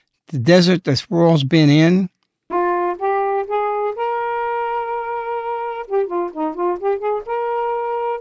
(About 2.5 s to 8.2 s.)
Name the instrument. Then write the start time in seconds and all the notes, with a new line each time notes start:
saxophone
2.50 F4
2.98 G4
3.47 G#4
3.95 A#4
5.87 G4
6.06 F4
6.32 D#4
6.54 F4
6.79 G4
6.98 G#4
7.26 A#4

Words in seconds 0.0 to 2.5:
the desert this world's been in?